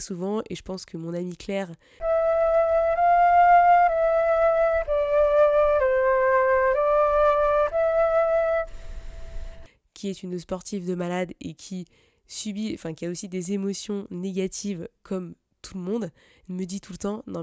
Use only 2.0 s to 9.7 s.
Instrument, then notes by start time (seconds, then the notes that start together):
flute
2.00 E5
2.95 F5
3.88 E5
4.86 D5
5.79 C5
6.74 D5
7.71 E5